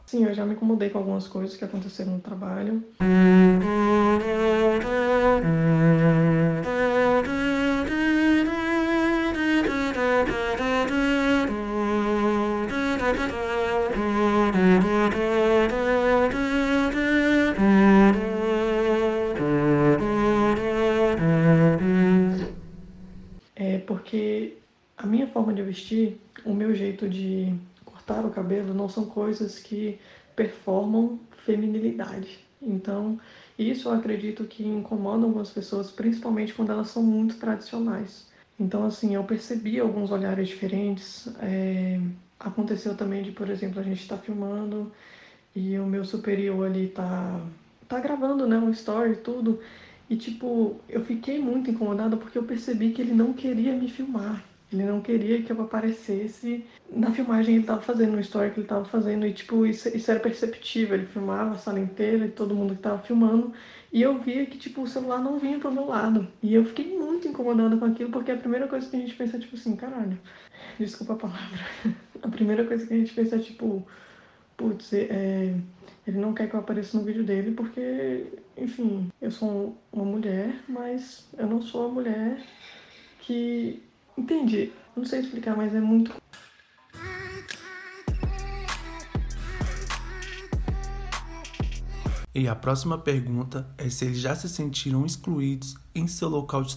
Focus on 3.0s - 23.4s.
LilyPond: \new Staff \with { instrumentName = "cello" } { \time 4/4 \tempo 4 = 99 fis4 gis4 a4 b4 | e2 b4 cis'4 | dis'4 e'4. dis'8 cis'8 b8 | ais8 c'8 cis'4 gis2 |
cis'8 b16 cis'16 ais4 gis4 fis8 gis8 | a4 b4 cis'4 d'4 | g4 a2 d4 | gis4 a4 e4 fis4 | }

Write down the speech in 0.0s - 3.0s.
Sim, eu já me incomodei com algumas coisas que aconteceram no trabalho,